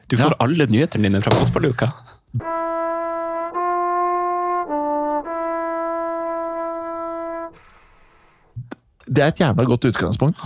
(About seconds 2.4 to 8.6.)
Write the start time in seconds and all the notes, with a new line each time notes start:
2.40 E4
3.54 F4
4.67 D4
5.24 E4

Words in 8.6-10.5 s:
det er et jævla godt utgangspunkt.